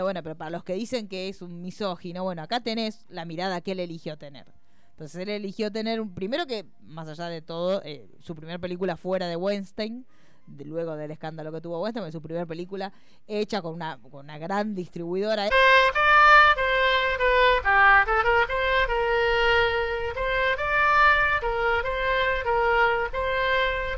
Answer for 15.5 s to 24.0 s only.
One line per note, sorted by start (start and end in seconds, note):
15.50 15.92 C5
15.94 16.56 D5
16.56 17.19 C5
17.19 17.61 B4
17.63 18.06 G4
18.06 18.23 A4
18.23 18.45 A#4
18.48 18.87 C5
18.87 20.14 A#4
20.15 20.57 C5
20.57 21.41 D5
21.42 21.83 A#4
21.83 22.44 C5
22.44 23.08 A#4
23.13 23.97 C5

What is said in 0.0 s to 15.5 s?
Bueno, pero para los que dicen que es un misógino, bueno, acá tenés la mirada que él eligió tener. Entonces él eligió tener un primero que, más allá de todo, eh, su primera película fuera de Weinstein, luego del escándalo que tuvo Western, su primera película hecha con una, con una gran distribuidora.